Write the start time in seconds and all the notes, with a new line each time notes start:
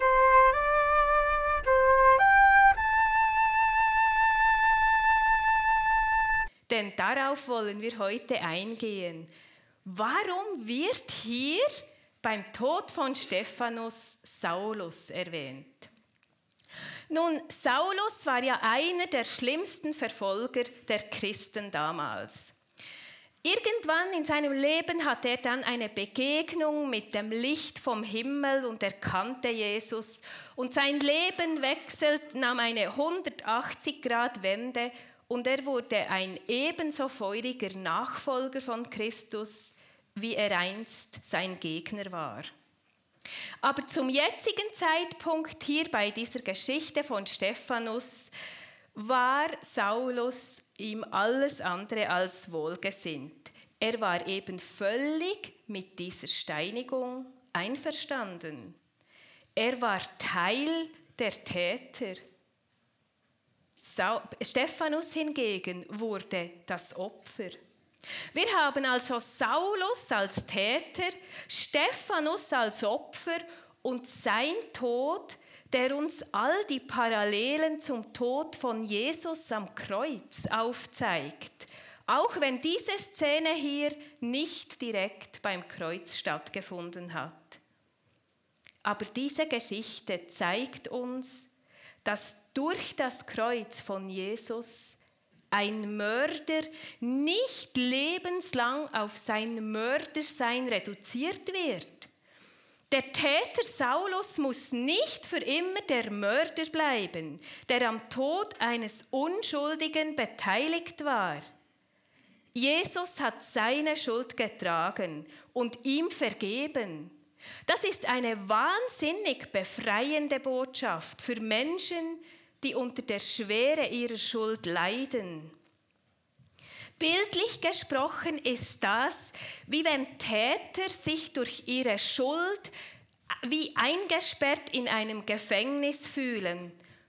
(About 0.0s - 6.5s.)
0.00 C5
0.52 D5
1.65 C5
2.18 G5
2.76 A5